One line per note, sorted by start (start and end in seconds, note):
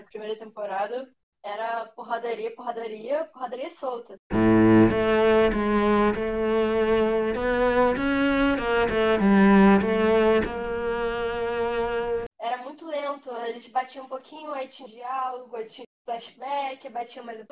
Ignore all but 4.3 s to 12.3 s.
4.33 4.90 A2
4.90 5.51 A3
5.52 6.14 G#3
6.15 7.34 A3
7.34 7.95 B3
7.96 8.57 C#4
8.57 8.88 A#3
8.89 9.19 A3
9.19 9.80 G3
9.81 10.42 A3
10.44 12.26 A#3